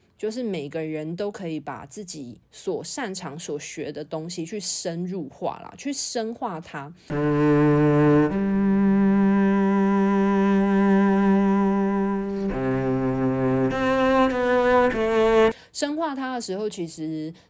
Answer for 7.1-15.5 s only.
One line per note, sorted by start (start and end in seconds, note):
7.10 8.30 D3
8.30 12.50 G3
12.51 13.71 C3
13.71 14.30 C4
14.30 14.90 B3
14.93 15.52 A3